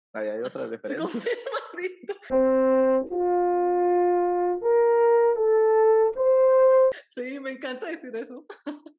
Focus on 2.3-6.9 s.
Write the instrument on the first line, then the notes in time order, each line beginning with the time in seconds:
horn
2.30 C4
3.10 F4
4.61 A#4
5.36 A4
6.15 C5